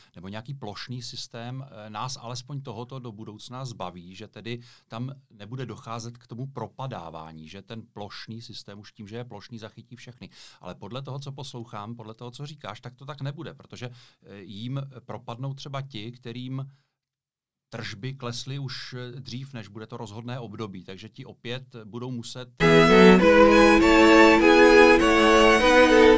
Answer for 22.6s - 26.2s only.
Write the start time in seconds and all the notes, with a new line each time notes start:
22.60 E3 B3 G#4 E5
22.88 F#3 A4
23.19 G#3 E4 B4
23.51 G#5
23.79 A3 C#5 A5
24.39 B3 G#4 G#5
24.98 A3 C#5 F#5
25.59 B3 D#4 B4
25.89 A4